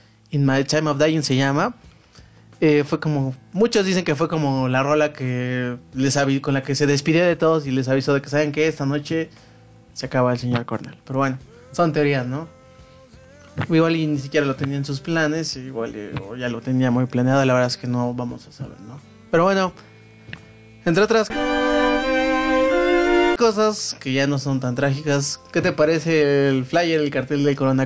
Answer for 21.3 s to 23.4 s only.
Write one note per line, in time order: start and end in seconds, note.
21.30 22.00 B3
21.30 22.01 D4
21.30 22.01 D5
21.30 22.68 G5
22.00 22.67 C4
22.00 22.70 D#4
22.00 23.04 C5
22.67 23.36 D4
22.67 23.36 F4
22.67 23.36 F5
23.04 23.36 A#4